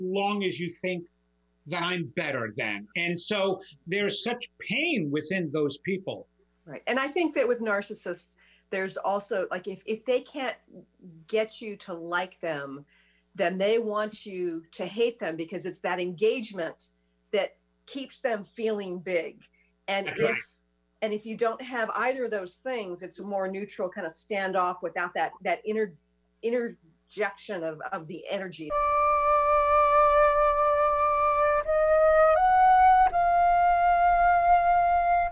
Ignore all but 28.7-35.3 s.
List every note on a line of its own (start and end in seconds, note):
28.70 31.63 D5
31.64 32.35 D#5
32.35 33.08 F#5
33.11 35.31 F5